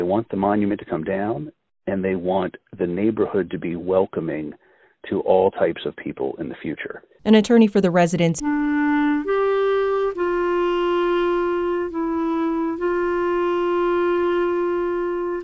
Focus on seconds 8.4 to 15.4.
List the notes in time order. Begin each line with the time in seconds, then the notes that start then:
8.40 D4
9.25 G4
10.15 F4
11.90 E4
12.78 F4